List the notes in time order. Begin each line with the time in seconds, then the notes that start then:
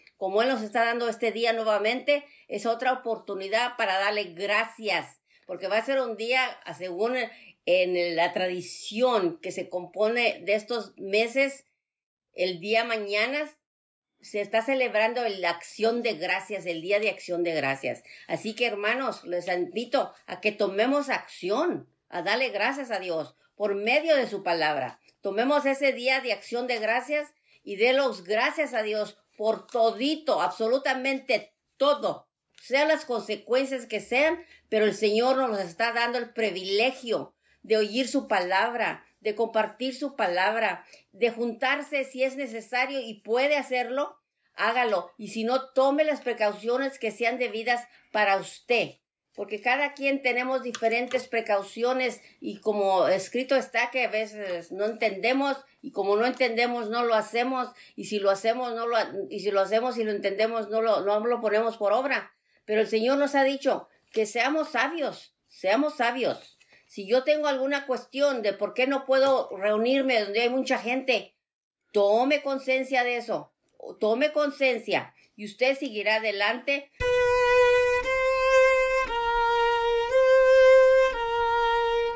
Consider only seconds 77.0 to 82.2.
77.00 B4
78.03 C5
79.07 A#4
80.10 C5
81.12 A#4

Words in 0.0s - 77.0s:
Como Él nos está dando este día nuevamente, es otra oportunidad para darle gracias porque va a ser un día, según en la tradición que se compone de estos meses, el día mañana se está celebrando la acción de gracias, el día de acción de gracias. Así que hermanos, les invito a que tomemos acción, a darle gracias a Dios por medio de su palabra. Tomemos ese día de acción de gracias y los gracias a Dios por todito, absolutamente todo, sean las consecuencias que sean, pero el Señor nos está dando el privilegio de oír su palabra, de compartir su palabra, de juntarse si es necesario y puede hacerlo, hágalo. Y si no, tome las precauciones que sean debidas para usted. Porque cada quien tenemos diferentes precauciones y como escrito está que a veces no entendemos y como no entendemos no lo hacemos y si lo hacemos no lo y si lo hacemos y lo entendemos no lo no lo ponemos por obra. Pero el Señor nos ha dicho que seamos sabios, seamos sabios Si yo tengo alguna cuestión de por qué no puedo reunirme donde hay mucha gente, tome conciencia de eso. Tome conciencia y usted seguirá adelante.